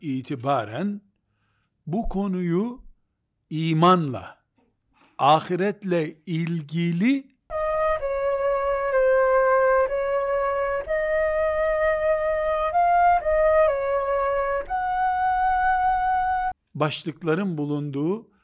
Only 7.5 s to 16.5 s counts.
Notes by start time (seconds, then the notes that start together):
7.50 D#5
7.99 C#5
8.92 C5
9.88 C#5
10.86 D#5
12.72 F5
13.21 D#5
13.67 C#5
14.67 F#5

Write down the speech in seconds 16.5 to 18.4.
başlıkların bulunduğu